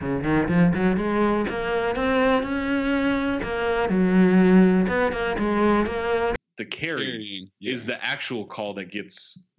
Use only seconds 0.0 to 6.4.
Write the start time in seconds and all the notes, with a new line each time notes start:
0.01 C#3
0.23 D#3
0.48 F3
0.74 F#3
0.96 G#3
1.49 A#3
1.95 C4
2.43 C#4
3.42 A#3
3.89 F#3
4.88 B3
5.12 A#3
5.38 G#3
5.85 A#3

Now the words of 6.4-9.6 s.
the carry Carrying, yeah. is the actual call that gets